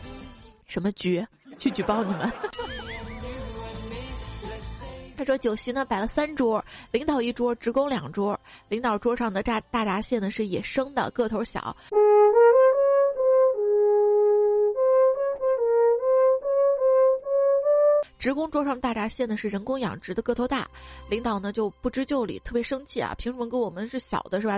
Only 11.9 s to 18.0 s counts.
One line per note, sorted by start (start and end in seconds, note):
11.91 12.32 G#4
12.32 12.52 A#4
12.52 12.72 C5
12.72 13.13 C#5
13.15 13.54 C5
13.54 14.74 G#4
14.74 15.14 C5
15.14 15.35 C#5
15.39 15.57 C5
15.57 15.98 A#4
15.98 16.39 C5
16.41 16.77 C#5
16.77 17.18 C5
17.22 17.62 C#5
17.62 18.03 D5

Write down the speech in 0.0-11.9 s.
什么局？去举报你们。他说酒席呢摆了三桌，领导一桌，职工两桌。领导桌上的炸大闸蟹呢是野生的，个头小；